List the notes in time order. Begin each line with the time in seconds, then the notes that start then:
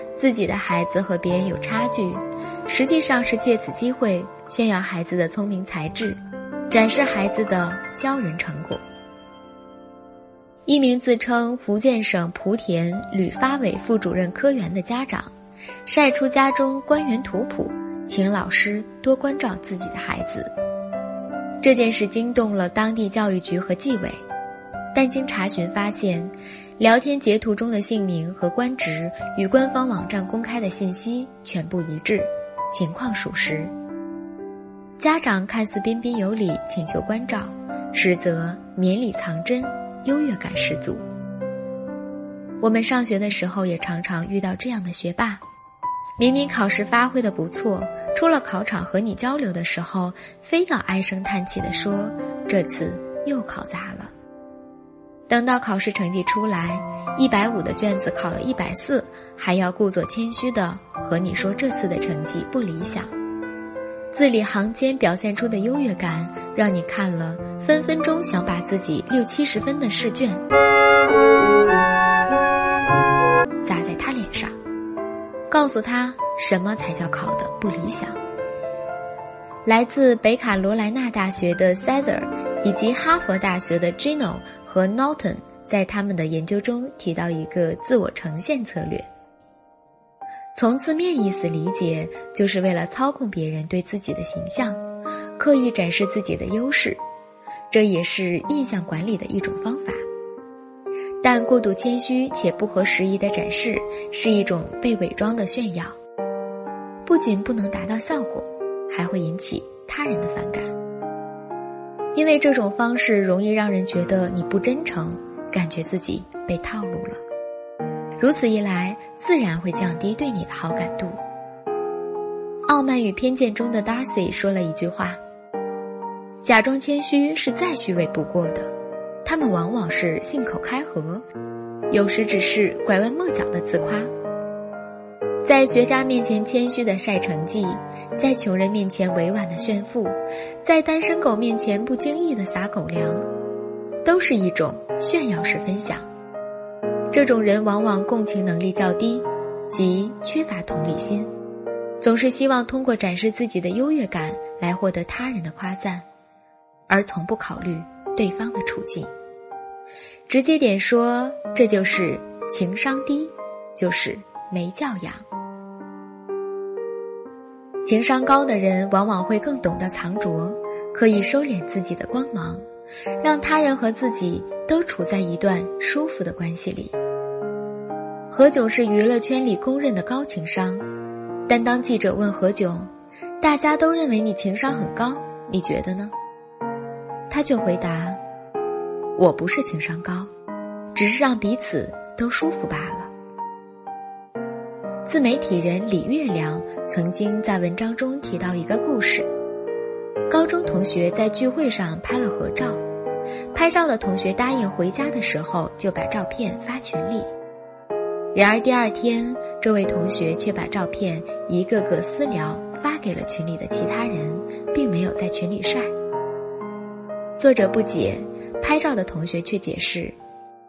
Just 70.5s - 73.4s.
70.50 C#4 G#4 C#5 F5
71.08 A3 C#4 F#5
71.40 G#3
71.64 F#3 F#4 A5
72.28 C#4 G#5
72.88 C#3 F4
73.19 B4